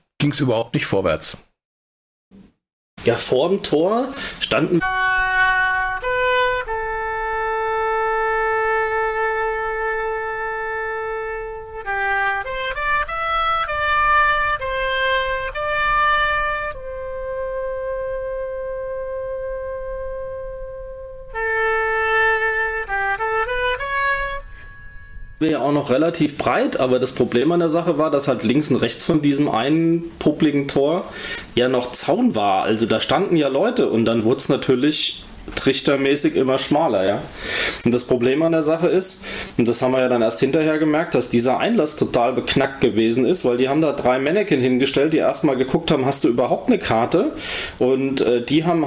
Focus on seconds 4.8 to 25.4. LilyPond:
\new Staff \with { instrumentName = "oboe" } { \time 4/4 \tempo 4 = 98 fis'2 b'4 a'4~ | a'1~ | a'2.~ a'8 g'8~ | g'8 c''8 d''8 e''4 d''4. |
c''4. d''2 c''8~ | c''1~ | c''2. a'4~ | a'4. g'8 a'8 b'8 cis''4 | }